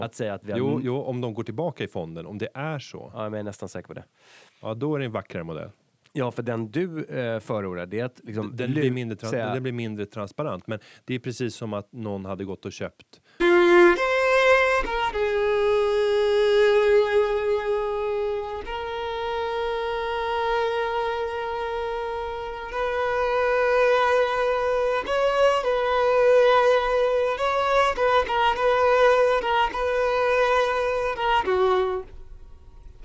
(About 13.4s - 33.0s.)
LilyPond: \new Staff \with { instrumentName = "violin" } { \time 4/4 \tempo 4 = 103 f'4 c''4. ais'8 gis'4~ | gis'1~ | gis'4 ais'2.~ | ais'1 |
b'1 | cis''4 b'2. | cis''4 b'8 ais'8 b'4. ais'8 | b'2~ b'8 ais'8 fis'4 | }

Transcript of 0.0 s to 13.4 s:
att säga att vi har... Jo, jo, om de går tillbaka i fonden, om det är så, Ja, men jag är nästan säker på det. ja då är det en vackrare modell. Ja, för den du eh, förordar, det är att liksom... Den blir, mindre säga- den blir mindre transparent, men det är precis som att någon hade gått och köpt